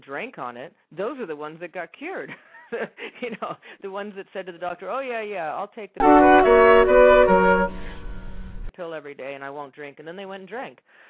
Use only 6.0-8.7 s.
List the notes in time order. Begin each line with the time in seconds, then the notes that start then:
6.00 D4 F#4 A4 F#5
6.20 B4
6.42 A#3 C#5 E5
6.85 B3 B4 D5
7.26 F#3 A#4 C#5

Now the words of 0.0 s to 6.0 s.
drank on it, those are the ones that got cured. you know, the ones that said to the doctor, "Oh yeah, yeah, I'll take the